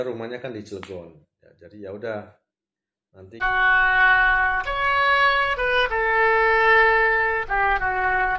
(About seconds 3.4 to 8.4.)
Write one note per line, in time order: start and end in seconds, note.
3.40 4.64 F#4
4.65 5.57 C#5
5.57 5.88 B4
5.89 7.46 A4
7.48 7.79 G4
7.79 8.38 F#4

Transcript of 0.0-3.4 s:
rumahnya kan di Cilegon. Ya, jadi ya udah nanti